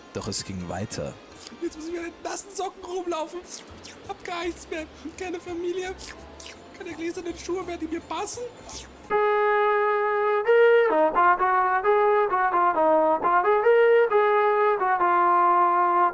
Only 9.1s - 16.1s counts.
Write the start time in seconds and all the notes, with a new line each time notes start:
9.10 G#4
10.45 A#4
10.89 D#4
11.15 F4
11.38 F#4
11.83 G#4
12.30 F#4
12.52 F4
12.74 D#4
13.23 F4
13.44 G#4
13.63 A#4
14.10 G#4
14.79 F#4
15.00 F4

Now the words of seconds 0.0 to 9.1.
Doch es ging weiter. Jetzt muss ich wieder in nassen Socken rumlaufen. Hab gar nichts mehr. Keine Familie. Keine gläsernen Schuhe mehr, die mir passen.